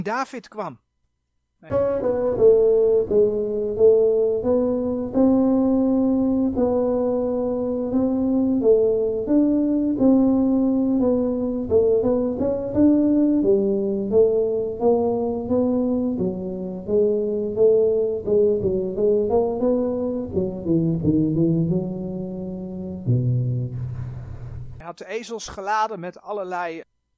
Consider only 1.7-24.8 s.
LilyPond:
\new Staff \with { instrumentName = "tuba" } { \time 4/4 \tempo 4 = 87 cis'8 b8 a4 gis4 a4 | b4 c'2 b4~ | b4 c'4 a4 d'4 | c'4. b4 a8 b8 cis'8 |
d'4 g4 a4 ais4 | b4 fis4 gis4 a4 | gis8 fis8 gis8 ais8 b4 fis8 e8 | dis8 e8 fis2 b,4 | }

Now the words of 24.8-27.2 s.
had de ezels geladen met allerlei